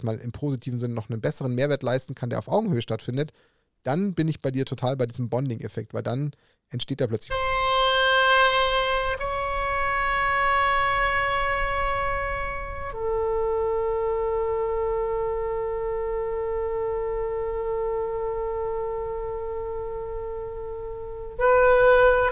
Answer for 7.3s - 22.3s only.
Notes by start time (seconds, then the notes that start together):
7.30 C5
9.19 C#5
12.92 A4
21.38 B4